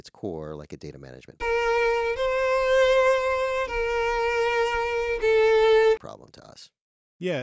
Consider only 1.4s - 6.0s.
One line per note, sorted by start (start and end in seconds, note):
1.40 2.16 A#4
2.16 3.67 C5
3.67 5.19 A#4
5.21 5.97 A4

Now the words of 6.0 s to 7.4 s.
problem to us. Yeah,